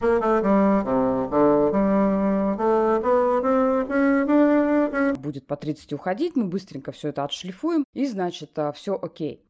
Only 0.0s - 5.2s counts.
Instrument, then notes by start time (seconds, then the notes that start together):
bassoon
0.01 A#3
0.20 A3
0.42 G3
0.84 C3
1.30 D3
1.71 G3
2.57 A3
3.02 B3
3.42 C4
3.88 C#4
4.26 D4
4.91 C#4